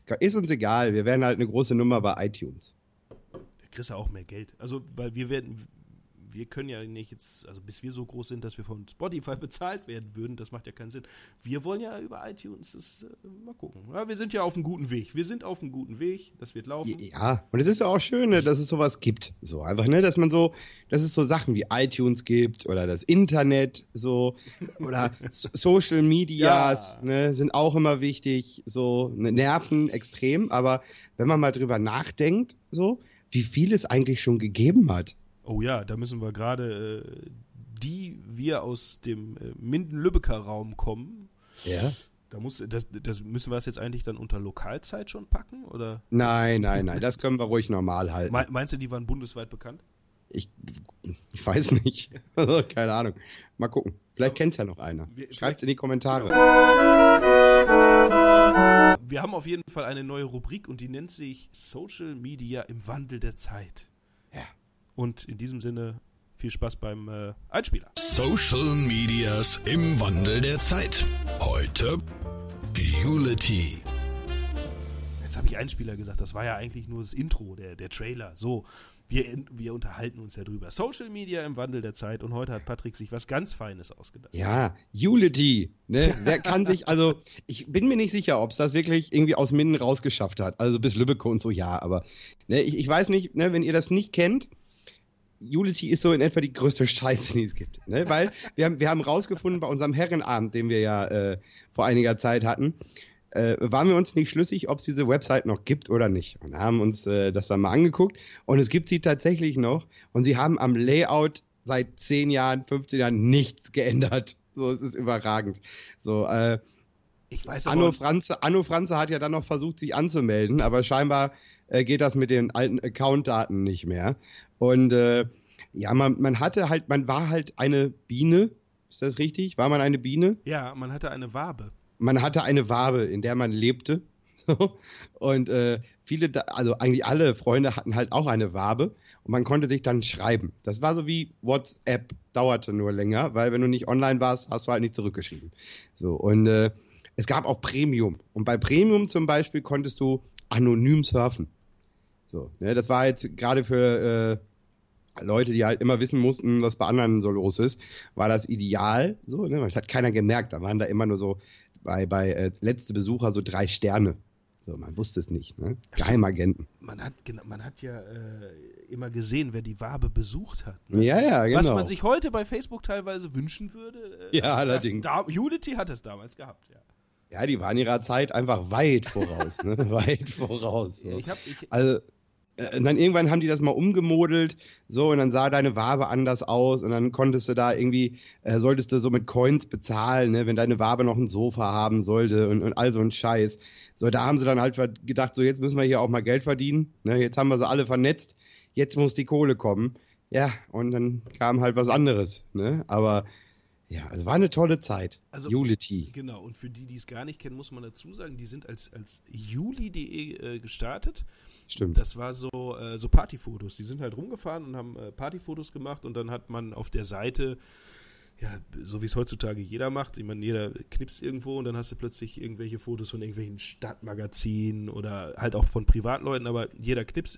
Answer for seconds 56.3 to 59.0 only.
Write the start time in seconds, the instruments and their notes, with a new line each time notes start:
56.30 bassoon B3, saxophone D#4, oboe B4, clarinet F#5
56.73 bassoon C#4, saxophone E4, clarinet E5
56.97 oboe A#4
57.19 bassoon B3, saxophone F#4, oboe B4, clarinet D#5
57.65 bassoon A3, saxophone D#4, oboe F#4, clarinet B4
58.07 bassoon G#3, saxophone E4, oboe B4, clarinet E5
58.52 bassoon F#3, oboe A4, clarinet F#5
58.74 saxophone D#4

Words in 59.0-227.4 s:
Genau. Wir haben auf jeden Fall eine neue Rubrik und die nennt sich Social Media im Wandel der Zeit. Ja. Und in diesem Sinne viel Spaß beim äh, Einspieler. Social Medias im Wandel der Zeit. Heute Unity. Jetzt habe ich Einspieler gesagt, das war ja eigentlich nur das Intro, der, der Trailer. So, wir, wir unterhalten uns ja drüber. Social Media im Wandel der Zeit und heute hat Patrick sich was ganz Feines ausgedacht. Ja, Unity, ne? Wer kann sich, also ich bin mir nicht sicher, ob es das wirklich irgendwie aus Minden rausgeschafft hat. Also bis Lübeck und so, ja, aber ne, ich, ich weiß nicht, ne, wenn ihr das nicht kennt, Unity ist so in etwa die größte Scheiße, die es gibt. Ne? Weil wir haben, wir haben rausgefunden bei unserem Herrenabend, den wir ja äh, vor einiger Zeit hatten, äh, waren wir uns nicht schlüssig, ob es diese Website noch gibt oder nicht. Und haben uns äh, das dann mal angeguckt und es gibt sie tatsächlich noch und sie haben am Layout seit 10 Jahren, 15 Jahren nichts geändert. So, es ist überragend. So, äh, Ich weiß Anno Franze, Anno Franze hat ja dann noch versucht, sich anzumelden, aber scheinbar äh, geht das mit den alten Account-Daten nicht mehr. Und äh, ja, man, man hatte halt, man war halt eine Biene. Ist das richtig? War man eine Biene? ja, man hatte eine Wabe. Man hatte eine Wabe, in der man lebte. So. Und äh, viele, also eigentlich alle Freunde hatten halt auch eine Wabe und man konnte sich dann schreiben. Das war so wie WhatsApp, dauerte nur länger, weil wenn du nicht online warst, hast du halt nicht zurückgeschrieben. So, und äh, es gab auch Premium. Und bei Premium zum Beispiel konntest du anonym surfen. So, ne, das war jetzt gerade für äh, Leute, die halt immer wissen mussten, was bei anderen so los ist, war das ideal. So, ne? Das hat keiner gemerkt. Da waren da immer nur so bei, bei äh, letzte Besucher so drei Sterne. So, man wusste es nicht, ne? Geheimagenten. Man hat, man hat ja äh, immer gesehen, wer die Wabe besucht hat. ne? Ja, ja, genau. Was man sich heute bei Facebook teilweise wünschen würde. äh, Ja, allerdings. Da, Unity hat es damals gehabt, ja. ja, die waren ihrer Zeit einfach weit voraus, ne? weit voraus. So. Ich hab, ich, Also, äh, und dann irgendwann haben die das mal umgemodelt, so, und dann sah deine Wabe anders aus, und dann konntest du da irgendwie, äh, solltest du so mit Coins bezahlen, ne, wenn deine Wabe noch ein Sofa haben sollte und, und all so ein Scheiß. So, da haben sie dann halt gedacht, so, jetzt müssen wir hier auch mal Geld verdienen, ne, jetzt haben wir sie alle vernetzt, jetzt muss die Kohle kommen. Ja, und dann kam halt was anderes, ne, aber, ja, es war eine tolle Zeit. Also- Unity. Genau, und für die, die es gar nicht kennen, muss man dazu sagen, die sind als, als juli.de äh, gestartet. Stimmt. Das war so, äh, so Partyfotos. Die sind halt rumgefahren und haben äh, Partyfotos gemacht und dann hat man auf der Seite, ja, so wie es heutzutage jeder macht, ich meine, jeder knipst irgendwo und dann hast du plötzlich irgendwelche Fotos von irgendwelchen Stadtmagazinen oder halt auch von Privatleuten, aber jeder knipst